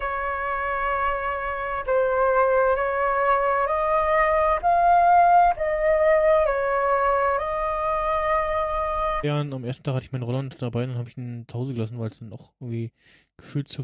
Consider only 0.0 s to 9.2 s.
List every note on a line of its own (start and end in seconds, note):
0.00 1.85 C#5
1.86 2.76 C5
2.76 3.67 C#5
3.67 4.59 D#5
4.62 5.54 F5
5.56 6.46 D#5
6.46 7.38 C#5
7.38 9.23 D#5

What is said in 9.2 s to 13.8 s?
Jahren, am ersten Tag hatte ich meinen Roller dabei, dann habe ich ihn zu Hause gelassen, weil es dann auch irgendwie gefühlt zu